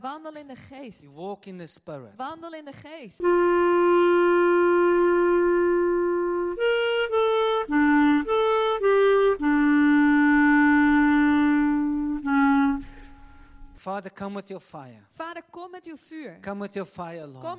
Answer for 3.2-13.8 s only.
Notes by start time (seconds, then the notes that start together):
3.20 F4
6.57 A#4
7.09 A4
7.68 D4
8.25 A4
8.80 G4
9.39 D4
12.22 C#4